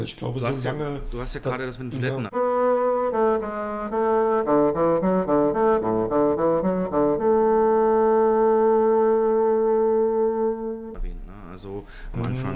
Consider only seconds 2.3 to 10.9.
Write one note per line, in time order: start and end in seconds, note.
2.32 3.12 B3
3.12 3.39 A3
3.41 3.90 G#3
3.90 4.44 A3
4.45 4.72 D3
4.73 5.01 E3
5.01 5.26 F#3
5.26 5.53 D3
5.53 5.80 A3
5.80 6.07 A2
6.09 6.36 D3
6.36 6.62 E3
6.62 6.89 F#3
6.90 7.17 D3
7.17 10.95 A3